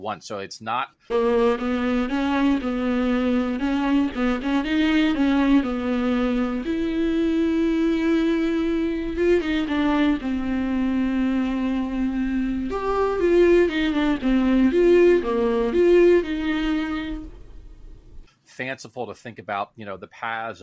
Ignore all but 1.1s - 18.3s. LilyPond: \new Staff \with { instrumentName = "viola" } { \time 4/4 \tempo 4 = 119 ais4 b4 cis'4 b4~ | b4 cis'4 b8 cis'8 dis'4 | cis'4 b2 e'4~ | e'1 |
f'8 dis'8 d'4 c'2~ | c'2. g'4 | f'4 dis'8 d'8 c'4 f'4 | ais4 f'4 dis'2 | }